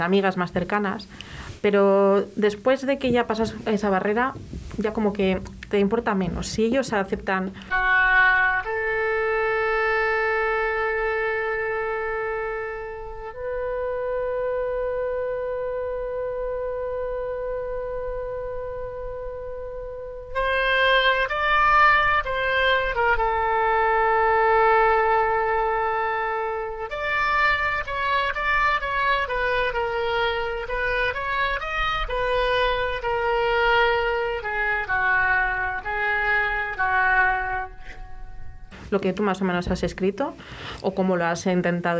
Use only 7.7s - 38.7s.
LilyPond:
\new Staff \with { instrumentName = "oboe" } { \time 4/4 \tempo 4 = 64 fis'4 a'2.~ | a'2 b'2~ | b'1~ | b'4. c''4 d''4 c''8~ |
c''16 ais'16 a'2.~ a'8~ | a'8 d''4 cis''8 d''8 cis''8 b'8 ais'8~ | ais'8 b'8 cis''8 dis''8 b'4 ais'4~ | ais'8 gis'8 fis'4 gis'4 fis'4 | }